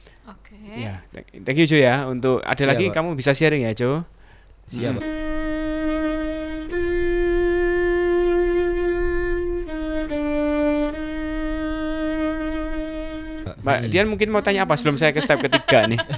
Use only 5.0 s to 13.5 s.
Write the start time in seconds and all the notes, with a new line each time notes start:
5.00 D#4
6.70 F4
9.66 D#4
10.09 D4
10.92 D#4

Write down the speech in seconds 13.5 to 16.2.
Pak. Mbak Dian mungkin mau tanya apa sebelum saya ke step ketiga nih.